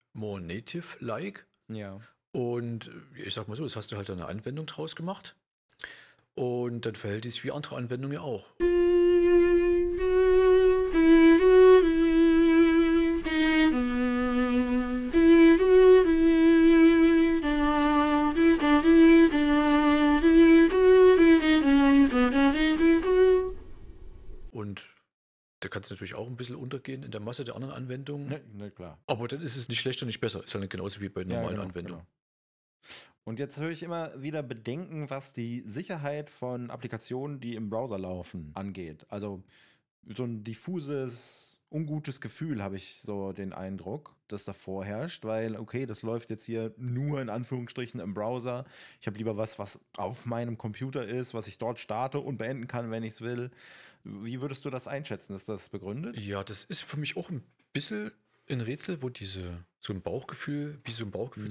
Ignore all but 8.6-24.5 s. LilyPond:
\new Staff \with { instrumentName = "viola" } { \time 4/4 \tempo 4 = 129 f'2. fis'4~ | fis'4 e'4 fis'4 e'4~ | e'2 dis'4 b4~ | b2 e'4 fis'4 |
e'2. d'4~ | d'4 e'8 d'8 e'4 d'4~ | d'4 e'4 fis'4 e'8 dis'8 | cis'4 b8 cis'8 dis'8 e'8 fis'4 | }